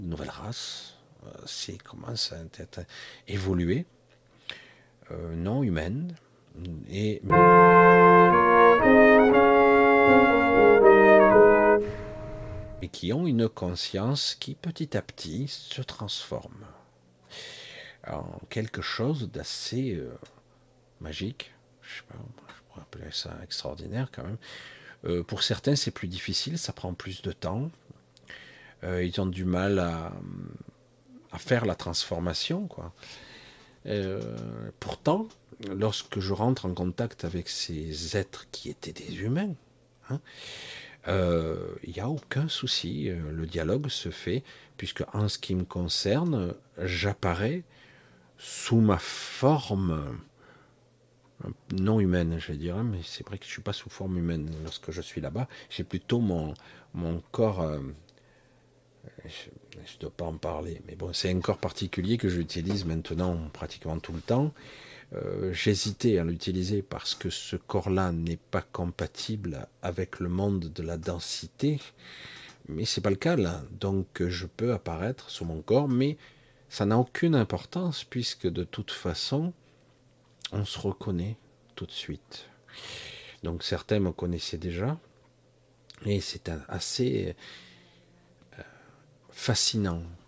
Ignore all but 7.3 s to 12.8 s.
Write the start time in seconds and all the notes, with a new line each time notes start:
7.30 F3 F4 A4 C5
8.30 A#3 A#4 C#5
8.78 C4 D#4 G#4 D#5
9.18 F#5
9.31 C#4 F5
10.07 C4
10.29 A#3 A#4
10.56 G#3
10.80 G3 D#4 D#5
11.19 C#5
11.30 G#3 G#4 B4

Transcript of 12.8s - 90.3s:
qui ont une conscience qui petit à petit se transforme en quelque chose d'assez euh, magique, je sais pas, je pourrais appeler ça extraordinaire quand même. pour certains, c'est plus difficile, ça prend plus de temps. ils ont du mal à, à faire la transformation, quoi. Euh, pourtant, lorsque je rentre en contact avec ces êtres qui étaient des humains, hein, euh, il n'y a aucun souci, euh, le dialogue se fait, puisque en ce qui me concerne, j'apparais sous ma forme non humaine, je vais dire, hein, mais c'est vrai que je suis pas sous forme humaine lorsque je suis là-bas. J'ai plutôt mon, mon corps. Euh, je ne dois pas en parler, mais bon, c'est un corps particulier que j'utilise maintenant pratiquement tout le temps. Euh, j'hésitais à l'utiliser parce que ce corps-là n'est pas compatible avec le monde de la densité, mais c'est pas le cas là. Donc je peux apparaître sous mon corps, mais ça n'a aucune importance puisque de toute façon, on se reconnaît tout de suite. Donc certains me connaissaient déjà, et c'est assez euh, fascinant,